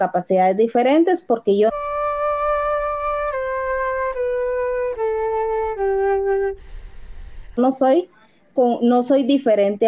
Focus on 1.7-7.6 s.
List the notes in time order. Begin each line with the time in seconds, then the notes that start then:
1.70 D5
3.32 C5
4.14 B4
4.96 A4
5.75 G4